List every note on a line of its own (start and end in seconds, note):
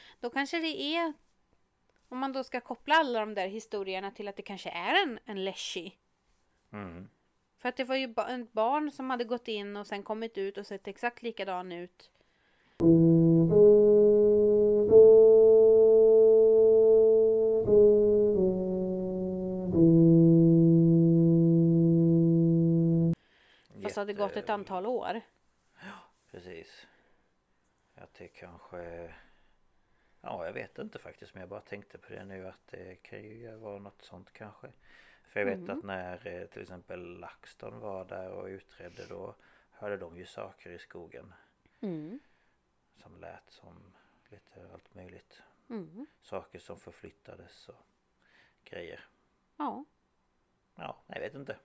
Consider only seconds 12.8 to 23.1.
12.80 13.49 E3
13.49 14.87 G#3
14.88 17.64 A3
17.66 18.34 G#3
18.34 19.72 F#3
19.73 23.14 E3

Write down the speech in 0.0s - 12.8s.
då kanske det är om man då ska koppla alla de där historierna till att det kanske är en, en leshy. Mm. För att det var ju ba- en barn som hade gått in och sen kommit ut och sett exakt likadan ut.